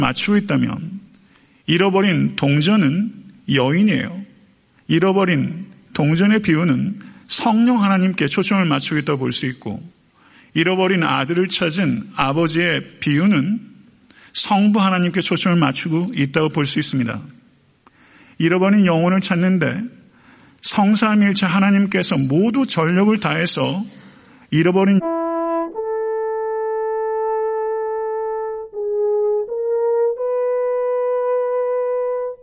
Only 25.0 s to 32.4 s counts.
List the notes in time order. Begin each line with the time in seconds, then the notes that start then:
25.00 E4
25.74 A4
28.72 G#4
29.48 A#4
30.16 B4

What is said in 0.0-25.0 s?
맞추고 있다면 잃어버린 동전은 여인이에요. 잃어버린 동전의 비유는 성령 하나님께 초점을 맞추고 있다고 볼수 있고 잃어버린 아들을 찾은 아버지의 비유는 성부 하나님께 초점을 맞추고 있다고 볼수 있습니다. 잃어버린 영혼을 찾는데 성삼일체 하나님께서 모두 전력을 다해서 잃어버린